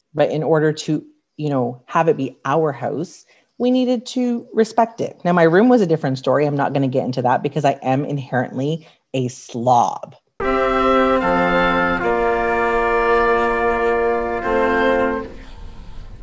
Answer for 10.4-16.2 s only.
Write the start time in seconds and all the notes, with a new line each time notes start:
10.40 C4 G4 E5
11.20 F3 A4 F5
11.99 A#3 F4 D5
14.42 A3 C4 C5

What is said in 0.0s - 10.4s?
But in order to, you know, have it be our house, we needed to respect it. Now, my room was a different story. I'm not going to get into that because I am inherently a slob.